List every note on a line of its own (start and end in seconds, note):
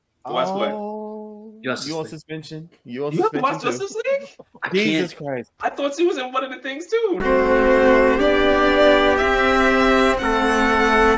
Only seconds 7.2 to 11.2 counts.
7.20 8.19 A3
7.20 8.19 C4
7.20 8.17 F#4
7.20 8.20 C5
8.17 9.19 B3
8.17 9.19 D4
8.17 10.17 G4
8.17 9.16 D5
9.16 11.18 C4
9.16 10.21 C4
9.16 10.16 E5
10.18 11.18 A3
10.18 11.18 A4
10.18 11.18 F#5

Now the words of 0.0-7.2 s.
Watch what? Oh, Justice you on suspension? You on You have to suspension watch too? Justice League? I Jesus can't. Christ! I thought he was in one of the things too.